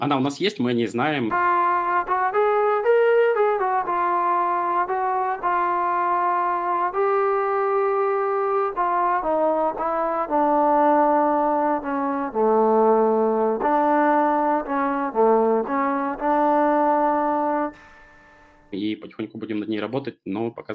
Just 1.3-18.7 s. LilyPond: \new Staff \with { instrumentName = "trombone" } { \time 4/4 \tempo 4 = 117 f'4. fis'8 gis'4 ais'4 | gis'8 fis'8 f'2 fis'4 | f'2. g'4~ | g'2~ g'8 f'4 dis'8~ |
dis'8 e'4 d'2~ d'8~ | d'8 cis'4 a2~ a8 | d'2 cis'4 a4 | cis'4 d'2. | }